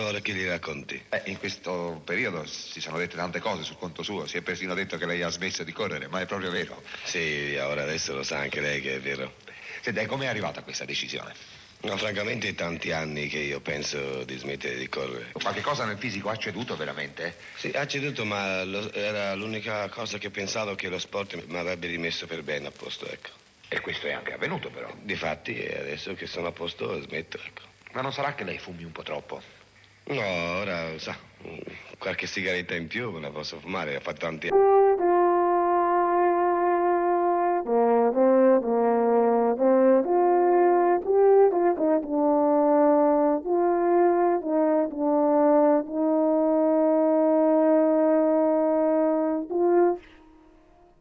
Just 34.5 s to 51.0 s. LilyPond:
\new Staff \with { instrumentName = "horn" } { \time 4/4 \tempo 4 = 124 g'4 f'2.~ | f'2~ f'8 ais4 c'8~ | c'8 ais2 c'4 f'8~ | f'4. g'4 f'8 dis'8 d'8~ |
d'2~ d'8 f'4.~ | f'8 dis'4 d'2 dis'8~ | dis'1~ | dis'2. f'4 | }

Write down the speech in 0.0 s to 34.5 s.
vuole che gli racconti? Eh, in questo periodo si sono dette tante cose sul conto suo. Si è persino detto che lei ha smesso di correre, ma è proprio vero. Sì, ora adesso lo sa anche lei che è vero. Senta, e com'è arrivata a questa decisione? No, francamente è tanti anni che io penso di smettere di correre. Qualche cosa nel fisico ha ceduto veramente? Sì, ha ceduto, ma lo, era l'unica cosa che pensavo che lo sport mi avrebbe rimesso per bene a posto, ecco. E questo è anche avvenuto però. Difatti, adesso che sono a posto smetto, ecco. Ma non sarà che lei fumi un po' troppo? No, ora, sa, qualche sigaretta in più me la posso fumare. Ho fatto tanti